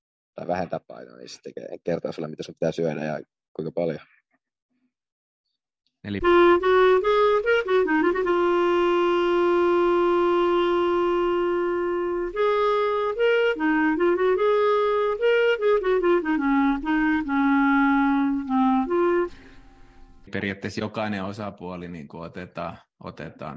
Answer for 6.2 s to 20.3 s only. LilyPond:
\new Staff \with { instrumentName = "clarinet" } { \time 4/4 \tempo 4 = 147 f'4 fis'4 gis'4 ais'8 fis'8 | dis'8 f'16 fis'16 f'2.~ | f'1~ | f'2. gis'4~ |
gis'4 ais'4 dis'4 f'8 fis'8 | gis'2 ais'4 gis'8 fis'8 | f'8 dis'8 cis'4 dis'4 cis'4~ | cis'2 c'4 f'4 | }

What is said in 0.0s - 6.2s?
tai vähentää painoa, niin se tekee, kertoo sulle, mitä sun pitää syödä ja kuinka paljon. Eli